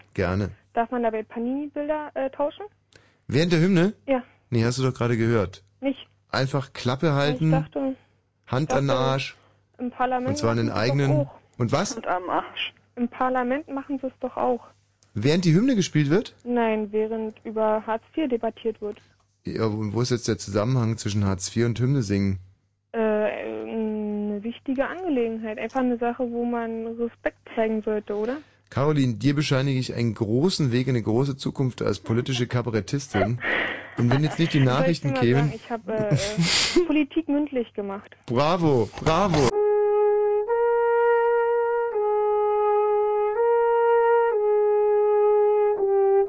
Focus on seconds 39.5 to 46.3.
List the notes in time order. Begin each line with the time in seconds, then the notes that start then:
39.50 G#4
40.47 A#4
41.92 G#4
43.35 A#4
44.31 G#4
45.77 G4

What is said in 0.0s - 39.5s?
Gerne. Darf man dabei Panini-Bilder äh, tauschen? Während der Hymne? Ja, Nee, hast du doch gerade gehört. nicht. Einfach Klappe Ich halten, dachte, Hand an den Arsch. im Parlament Und zwar an den machen eigenen. Auch. Und was? am Arsch. Im Parlament machen sie es doch auch. Während die Hymne gespielt wird? Nein, während über Hartz IV debattiert wird. Ja, und wo ist jetzt der Zusammenhang zwischen Hartz IV und Hymne singen? Äh, eine wichtige Angelegenheit. Einfach eine Sache, wo man Respekt zeigen sollte, oder? Caroline, dir bescheinige ich einen großen Weg, eine große Zukunft als politische Kabarettistin. Und wenn jetzt nicht die Nachrichten ich kämen, sagen, Ich habe äh, äh, Politik mündlich gemacht. bravo, bravo.